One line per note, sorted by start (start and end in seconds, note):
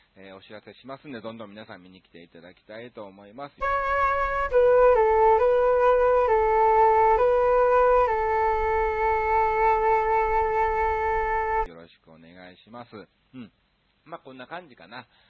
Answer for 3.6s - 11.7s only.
3.60 4.50 C#5
4.51 4.95 B4
4.95 5.39 A4
5.39 6.27 B4
6.27 7.17 A4
7.17 8.07 B4
8.07 11.65 A4